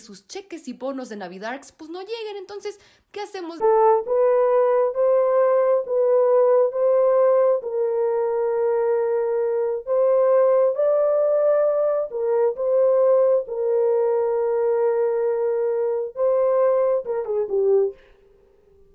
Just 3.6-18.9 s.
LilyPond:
\new Staff \with { instrumentName = "horn" } { \time 4/4 \tempo 4 = 134 a'4 b'2 c''4~ | c''4 b'2 c''4~ | c''4 ais'2.~ | ais'2 c''2 |
d''2. ais'4 | c''2 ais'2~ | ais'1 | c''2 ais'8 gis'8 g'4 | }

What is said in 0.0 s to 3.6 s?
sus cheques y bonos de Navidarks pues no lleguen. Entonces, ¿qué hacemos?